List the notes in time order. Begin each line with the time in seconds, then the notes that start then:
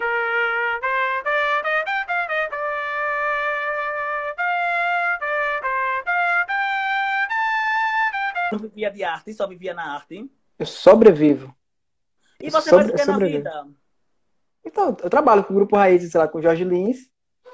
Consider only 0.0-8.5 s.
0.00 A#4
0.81 C5
1.24 D5
1.63 D#5
1.86 G5
2.08 F5
2.28 D#5
2.51 D5
4.37 F5
5.20 D5
5.62 C5
6.06 F5
6.48 G5
7.29 A5
8.12 G5
8.34 F5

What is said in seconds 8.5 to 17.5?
não vivia de arte, só vivia na arte? Eu sobrevivo. E você Sobre... faz o que na vida? Então, eu trabalho com o Grupo Raízes, sei lá, com o Jorge Lins.